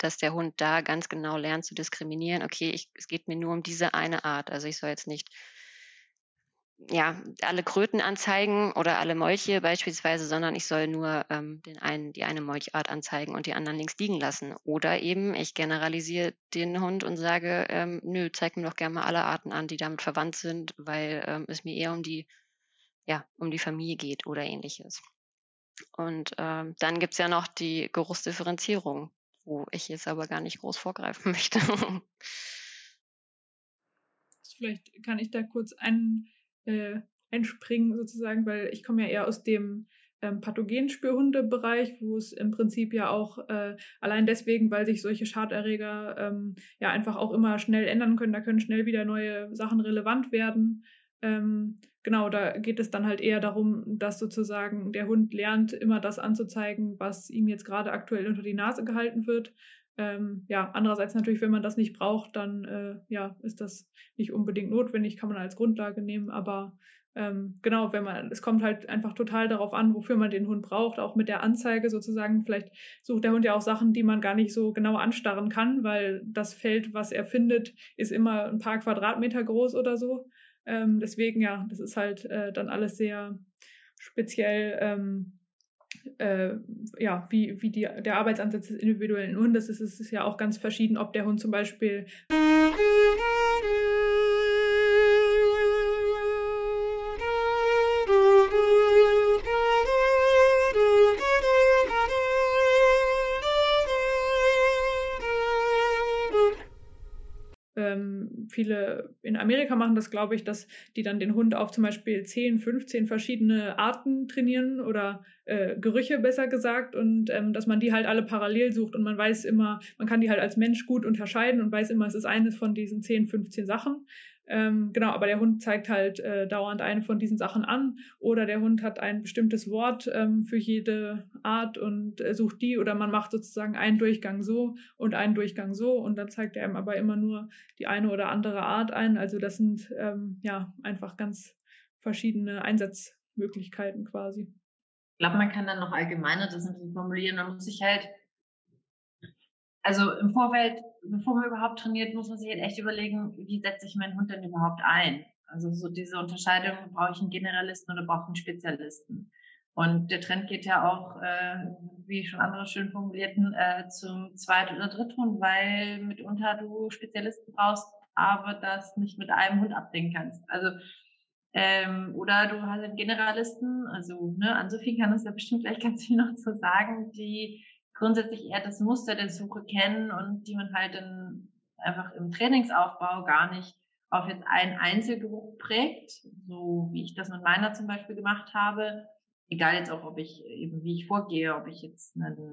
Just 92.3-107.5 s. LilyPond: \new Staff \with { instrumentName = "violin" } { \time 4/4 \tempo 4 = 135 dis'4 gis'4 ais'4 gis'4~ | gis'1~ | gis'2. ais'4~ | ais'4 g'4 gis'2 |
ais'4 c''2 gis'4 | cis''8 c''4 ais'8 c''2~ | c''4 d''4 c''2~ | c''4 ais'2~ ais'8 gis'8 | }